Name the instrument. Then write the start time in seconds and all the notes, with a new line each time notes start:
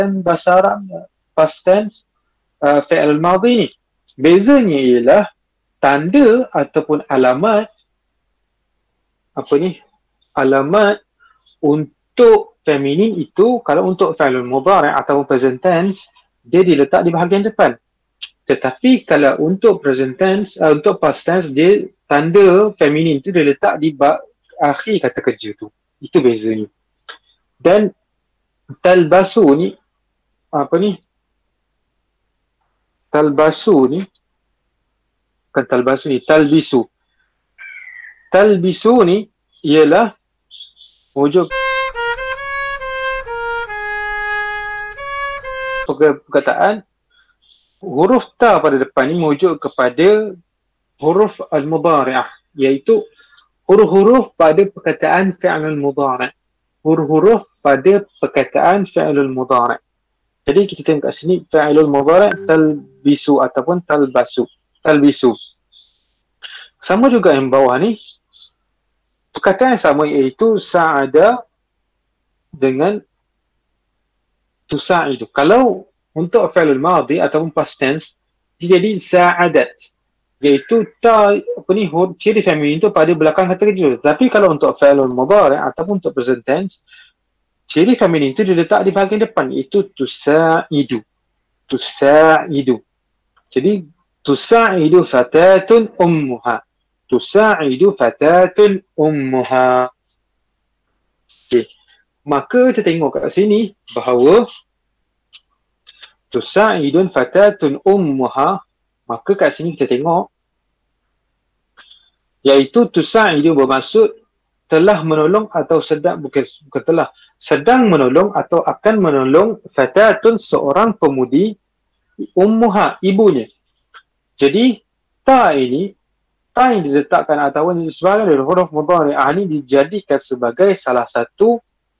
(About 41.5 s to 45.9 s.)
oboe
41.50 C5
41.94 A#4
42.16 C5
42.36 C#5
42.79 C5
43.25 A#4
43.67 G#4
44.96 C#5
45.43 C5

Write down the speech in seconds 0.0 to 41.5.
tense bahasa Arab past tense uh, fi'lul madhi ni? Bezanya ialah tanda ataupun alamat apa ni? Alamat untuk feminin itu kalau untuk fi'lul mudhari' ataupun present tense dia diletak di bahagian depan. Tetapi kalau untuk present tense uh, untuk past tense dia tanda feminin itu diletak di ba- akhir kata kerja tu. Itu bezanya. Dan talbasu ni apa ni? Talbasu ni kan talbasu ni talbisu. Talbisu ni ialah wujud